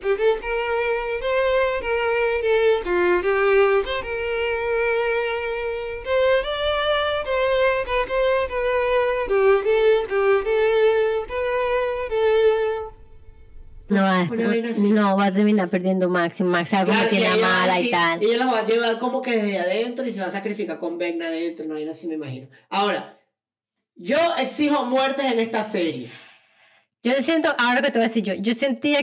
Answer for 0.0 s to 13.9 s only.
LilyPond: \new Staff \with { instrumentName = "violin" } { \time 4/4 \tempo 4 = 149 g'8 a'8 ais'2 c''4~ | c''8 ais'4. a'4 f'4 | g'4. c''8 ais'2~ | ais'2. c''4 |
d''2 c''4. b'8 | c''4 b'2 g'4 | a'4 g'4 a'2 | b'2 a'2 | }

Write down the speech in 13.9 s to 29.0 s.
no va, no va a terminar perdiendo Max. y Max se va a Claro, convertir en ella la va a mala y tal. Ella la va a llevar como que desde adentro y se va a sacrificar con Vecna adentro, no hay así me imagino. Ahora, yo exijo muertes en esta serie. Yo siento, ahora que te voy a decir yo, yo sentía